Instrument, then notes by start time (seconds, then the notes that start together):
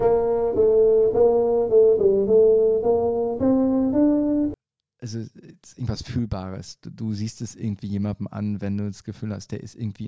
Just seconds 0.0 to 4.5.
tuba
0.00 A#3
0.55 A3
1.13 A#3
1.69 A3
1.98 G3
2.26 A3
2.82 A#3
3.39 C4
3.92 D4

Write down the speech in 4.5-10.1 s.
also es ist irgendwas Fühlbares. Du, du siehst es irgendwie jemandem an, wenn du das Gefühl hast, der ist irgendwie